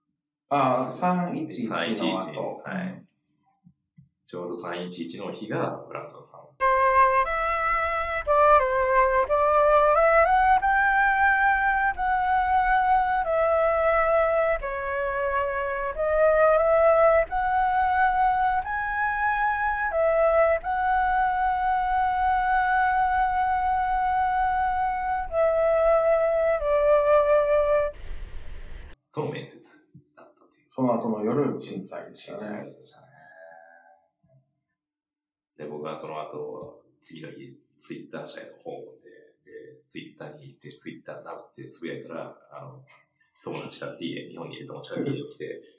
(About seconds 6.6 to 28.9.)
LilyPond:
\new Staff \with { instrumentName = "flute" } { \time 4/4 \tempo 4 = 90 c''4 e''4. d''8 c''4 | d''4 e''8 fis''8 g''2 | fis''2 e''2 | cis''2 dis''4 e''4 |
fis''2 gis''2 | e''4 fis''2.~ | fis''1 | e''2 d''2 | }